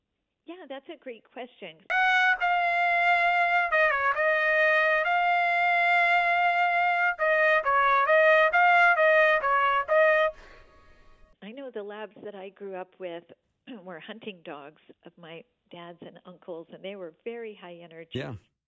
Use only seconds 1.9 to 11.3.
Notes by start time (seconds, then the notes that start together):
1.90 F#5
2.40 F5
3.71 D#5
3.90 C#5
4.15 D#5
5.04 F5
7.18 D#5
7.64 C#5
8.06 D#5
8.52 F5
8.96 D#5
9.41 C#5
9.88 D#5